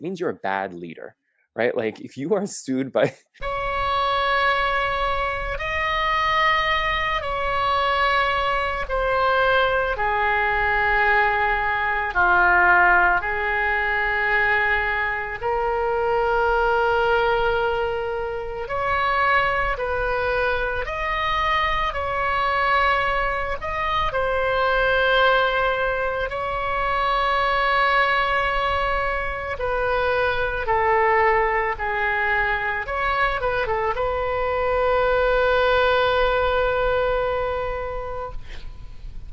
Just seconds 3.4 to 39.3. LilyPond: \new Staff \with { instrumentName = "oboe" } { \time 4/4 \tempo 4 = 55 cis''2 dis''4. cis''8~ | cis''4 c''4 gis'2 | f'4 gis'2 ais'4~ | ais'2 cis''4 b'4 |
dis''4 cis''4. dis''8 c''4~ | c''4 cis''2. | b'4 a'4 gis'4 cis''8 b'16 a'16 | b'1 | }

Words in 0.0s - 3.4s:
It means you're a bad leader right? Like if you are sued by,